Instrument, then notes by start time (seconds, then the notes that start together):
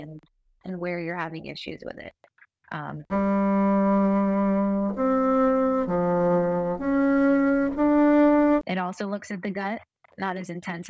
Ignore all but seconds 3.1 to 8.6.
bassoon
3.10 G3
4.95 C4
5.87 F3
6.78 C#4
7.76 D4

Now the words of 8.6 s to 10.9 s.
it also looks at the gut, not as intense